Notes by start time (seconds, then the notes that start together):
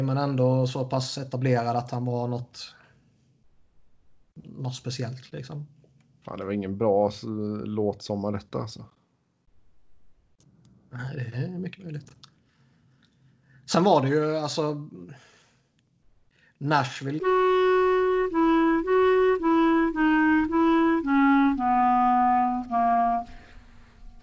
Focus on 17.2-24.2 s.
17.20 F#4
18.30 E4
18.83 F#4
19.39 E4
19.92 D#4
20.48 E4
21.02 C#4
21.55 B3
22.68 A#3